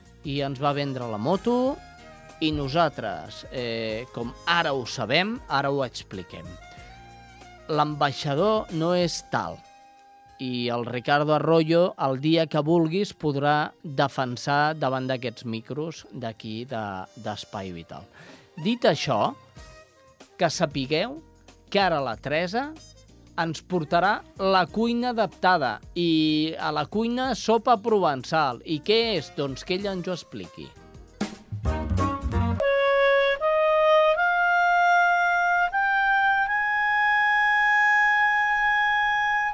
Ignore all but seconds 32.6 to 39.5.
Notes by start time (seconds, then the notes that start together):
32.60 C#5
33.39 D#5
34.16 F5
35.71 G5
36.47 G#5